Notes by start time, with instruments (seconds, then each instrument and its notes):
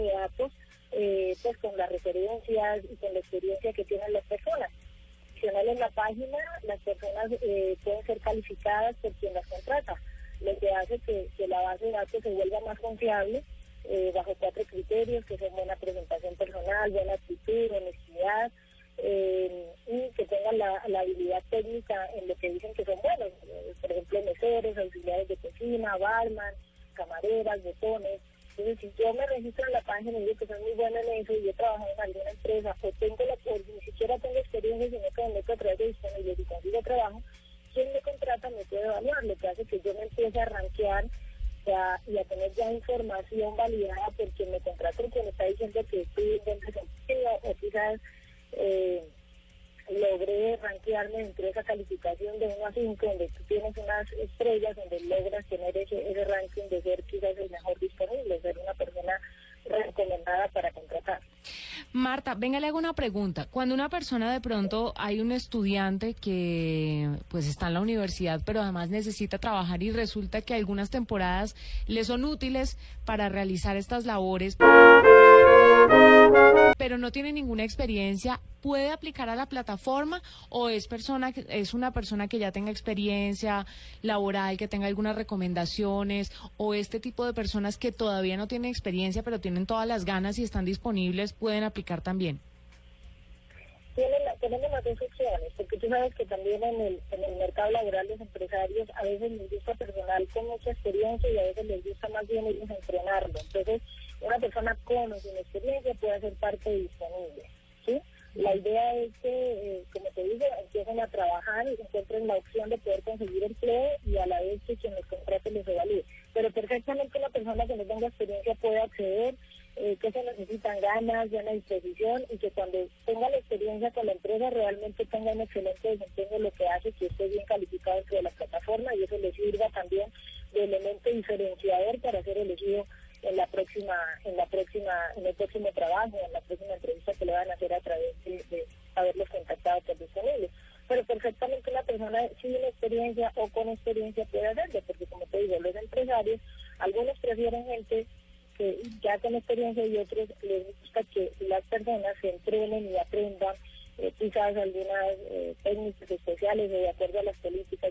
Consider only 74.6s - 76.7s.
74.60 tuba A#3, trombone C#4, horn F4, trumpet A#4
75.02 tuba A3, trombone F4, horn C5, trumpet C5
75.45 tuba A#3, trumpet C#5
75.66 horn A#4
75.88 tuba C4, trombone D#4, horn G#4, trumpet D#5
76.29 tuba C#4, trombone C#4, trumpet F5
76.52 trombone D#4, trumpet F#5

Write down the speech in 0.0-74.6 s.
de datos eh, pues con las referencias y con la experiencia que tienen las personas. En la página, las personas eh, pueden ser calificadas por quien las contrata, lo que hace que, la base de datos se vuelva más confiable eh, bajo cuatro criterios, que son buena presentación personal, buena actitud, honestidad, eh, y que tengan la, habilidad técnica en lo que dicen que son buenos, eh, por ejemplo, meseros, auxiliares de cocina, barman, camareras, botones. Entonces, si yo me registro en la página y digo que soy muy buena en eso y yo trabajo en alguna empresa, o tengo la, o ni siquiera tengo experiencia, sino que me meto a través de disponibles y consigo trabajo, quien me contrata me puede evaluar, lo que hace que yo me empiece a rankear ya, y a tener ya información validada por quien me contrata, y quien me está diciendo que estoy en buen desempeño, o quizás eh, logré rankearme entre esa calificación de 1 a 5, donde tú tienes unas estrellas, donde logras tener ese, ese ranking de ser quizás el mejor disponible, ser una persona recomendada para contratar. Marta, venga, le hago una pregunta. Cuando una persona de pronto hay un estudiante que pues está en la universidad, pero además necesita trabajar y resulta que algunas temporadas le son útiles para realizar estas labores,